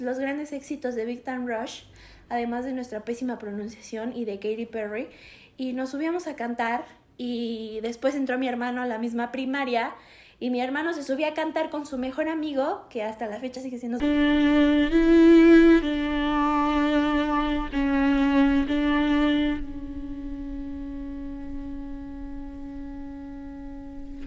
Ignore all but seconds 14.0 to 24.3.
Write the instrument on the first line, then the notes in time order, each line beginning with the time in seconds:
viola
14.00 D4
14.91 E4
15.82 D4
17.72 C#4
18.67 D4
19.60 C#4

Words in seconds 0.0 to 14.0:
los grandes éxitos de Big Time Rush, además de nuestra pésima pronunciación y de Katy Perry. Y nos subíamos a cantar y después entró mi hermano a la misma primaria y mi hermano se subía a cantar con su mejor amigo, que hasta la fecha sigue siendo